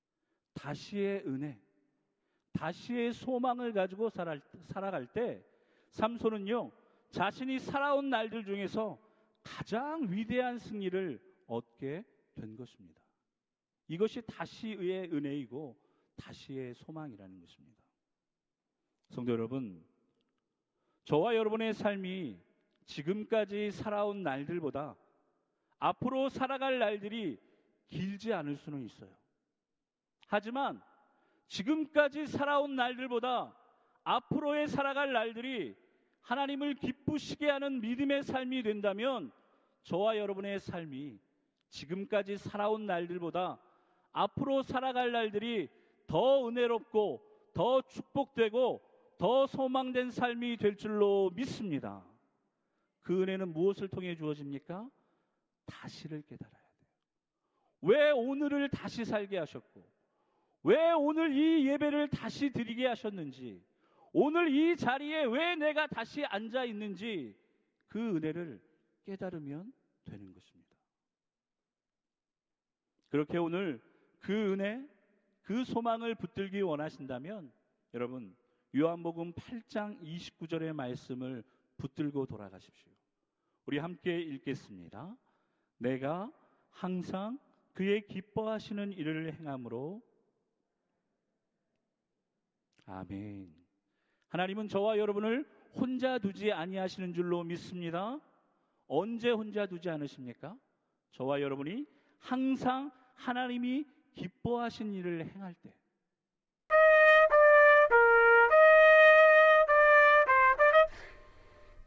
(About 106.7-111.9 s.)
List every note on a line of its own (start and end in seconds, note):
106.70 107.29 D#5
107.30 107.90 D5
107.90 108.50 A#4
108.50 109.67 D#5
109.67 110.26 D5
110.27 110.56 C5
110.58 110.72 D5
110.72 110.87 D#5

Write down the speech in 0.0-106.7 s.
다시의 은혜, 다시의 소망을 가지고 살아, 살아갈 때 삼손은요, 자신이 살아온 날들 중에서 가장 위대한 승리를 얻게 된 것입니다. 이것이 다시의 은혜이고 다시의 소망이라는 것입니다. 성도 여러분, 저와 여러분의 삶이 지금까지 살아온 날들보다 앞으로 살아갈 날들이 길지 않을 수는 있어요. 하지만 지금까지 살아온 날들보다 앞으로의 살아갈 날들이 하나님을 기쁘시게 하는 믿음의 삶이 된다면 저와 여러분의 삶이 지금까지 살아온 날들보다 앞으로 살아갈 날들이 더 은혜롭고 더 축복되고 더 소망된 삶이 될 줄로 믿습니다. 그 은혜는 무엇을 통해 주어집니까? 다시를 깨달아야 돼요. 왜 오늘을 다시 살게 하셨고, 왜 오늘 이 예배를 다시 드리게 하셨는지, 오늘 이 자리에 왜 내가 다시 앉아 있는지 그 은혜를 깨달으면 되는 것입니다. 그렇게 오늘 그 은혜, 그 소망을 붙들기 원하신다면 여러분 요한복음 8장 29절의 말씀을 붙들고 돌아가십시오. 우리 함께 읽겠습니다. 내가 항상 그의 기뻐하시는 일을 행함으로 아멘. 하나님은 저와 여러분을 혼자 두지 아니하시는 줄로 믿습니다. 언제 혼자 두지 않으십니까? 저와 여러분이 항상 하나님이 기뻐하신 일을 행할 때